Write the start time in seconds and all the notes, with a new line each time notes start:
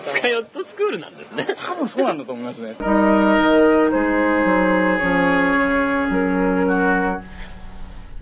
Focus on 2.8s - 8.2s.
2.80 G3 D#4 A#4 D#5
3.38 D#3
3.90 G#3 G#4 C5
4.44 F#3
4.98 F3 C#4 C#5
5.55 C#3
6.09 F#3 A#4
6.67 F#4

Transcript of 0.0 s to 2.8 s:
塚ヨットスクールなんですね。多分そうなんだと思いますね。